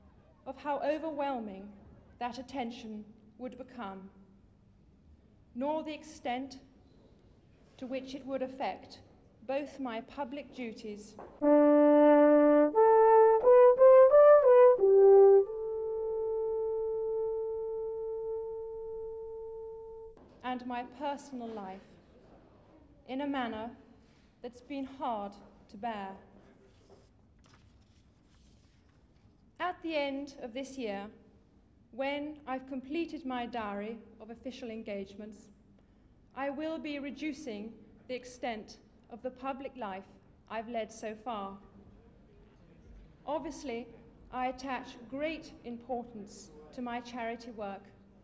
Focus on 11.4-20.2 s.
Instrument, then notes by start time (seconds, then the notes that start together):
horn
11.41 D4
12.73 A4
13.43 B4
13.77 C5
14.10 D5
14.43 B4
14.79 G4
15.45 A4